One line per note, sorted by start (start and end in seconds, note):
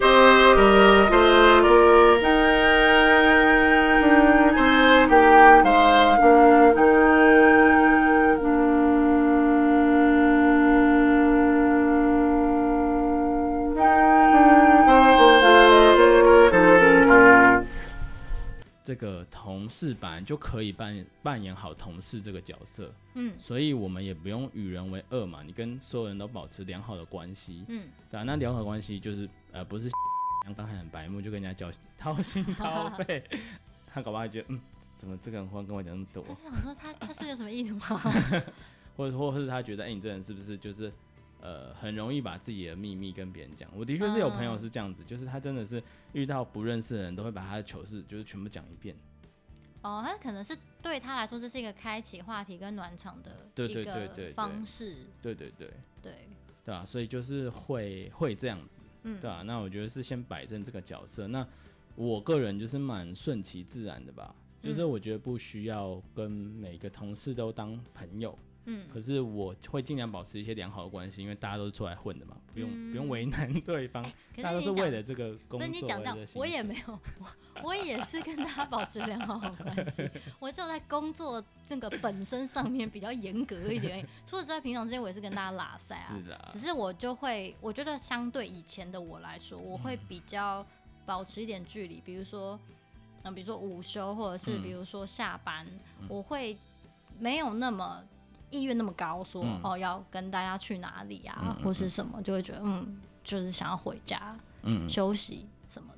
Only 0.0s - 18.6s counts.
0.00 0.56 C4
0.00 1.08 G4
0.00 0.56 C5
0.00 1.61 D#5
0.56 1.10 G3
0.56 1.11 A#4
1.08 1.65 A3
1.08 2.18 F4
1.08 1.62 C5
1.61 2.20 A#3
1.61 4.51 A#4
1.61 2.17 D5
2.20 3.99 D#4
2.20 6.18 D#4
2.20 4.51 G5
4.00 4.55 D4
4.51 5.09 C4
4.51 5.08 C5
4.51 5.06 G#5
5.08 5.63 A#3
5.08 5.63 G4
5.08 5.64 G5
5.63 6.18 G#3
5.63 6.18 C5
5.63 6.74 F5
6.18 6.75 A#3
6.18 6.72 D4
6.18 14.85 A#4
6.72 8.39 D#3
6.72 8.37 D#4
6.72 8.37 G5
8.37 13.74 A#3
8.37 13.76 D4
8.37 13.73 F5
13.74 14.29 D#4
13.74 15.41 D#4
13.74 15.41 G5
14.32 14.86 D4
14.86 15.13 C4
14.86 16.24 C5
15.18 15.41 A#3
15.41 15.95 A3
15.41 16.50 F4
15.41 15.69 F5
15.69 15.96 D#5
15.95 16.50 A#3
15.95 16.51 C#5
16.25 16.51 A#4
16.50 17.06 F3
16.50 16.77 D#4
16.50 17.06 A4
16.50 16.79 C5
16.78 17.61 C#4
16.78 17.61 A#4
17.07 17.62 A#2
17.07 17.62 F4